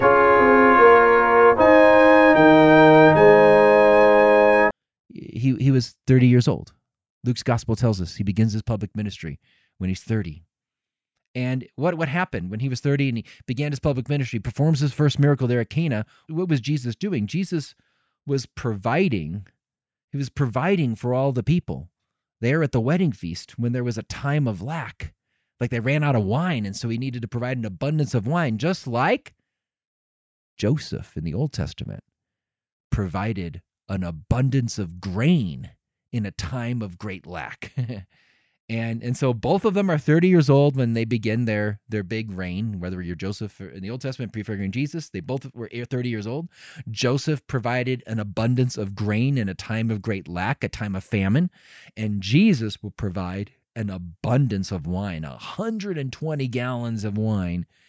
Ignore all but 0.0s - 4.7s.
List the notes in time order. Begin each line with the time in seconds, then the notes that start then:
0.00 C#4 F4 G#4 C#5
0.39 C4
0.78 A#3 A#4
1.56 D#4 C5 G#5
2.34 D#3 A#4 G5
3.15 G#3 C5 G#5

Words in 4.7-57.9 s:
He, he was 30 years old. Luke's gospel tells us he begins his public ministry when he's 30. And what, what happened when he was 30 and he began his public ministry, performs his first miracle there at Cana? What was Jesus doing? Jesus was providing, he was providing for all the people there at the wedding feast when there was a time of lack. Like they ran out of wine, and so he needed to provide an abundance of wine, just like Joseph in the Old Testament provided an abundance of grain in a time of great lack. and and so both of them are 30 years old when they begin their their big reign. Whether you're joseph in the old testament prefiguring jesus they both were 30 years old. Joseph provided an abundance of grain in a time of great lack a time of famine. And jesus will provide an abundance of wine 120 gallons of wine